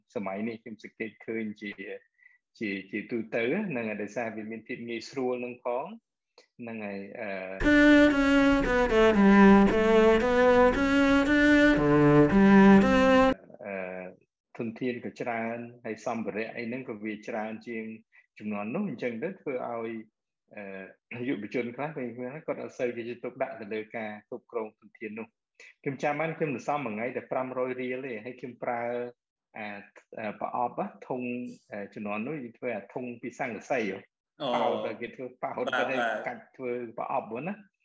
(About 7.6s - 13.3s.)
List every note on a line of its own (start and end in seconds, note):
7.63 8.11 D4
8.11 8.63 C#4
8.65 8.89 B3
8.89 9.14 A3
9.14 9.66 G3
9.70 10.20 A3
10.20 10.73 B3
10.74 11.26 C#4
11.26 11.77 D4
11.77 12.29 D3
12.31 12.82 G3
12.82 13.33 C4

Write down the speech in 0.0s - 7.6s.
សម័យនេះខ្ញុំសង្កេតឃើញជាជាជាទូទៅហ្នឹងហើយដោយសារវាមានភាពងាយស្រួលនឹងផងហ្នឹងហើយអឺ